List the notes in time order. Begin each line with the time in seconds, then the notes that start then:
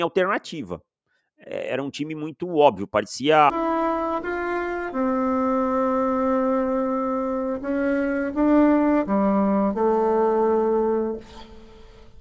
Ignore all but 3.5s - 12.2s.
3.50 E4
4.22 F4
4.92 C4
7.61 C#4
8.34 D4
9.06 G3
9.74 A3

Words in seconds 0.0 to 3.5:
alternativa. É, era um time muito óbvio, parecia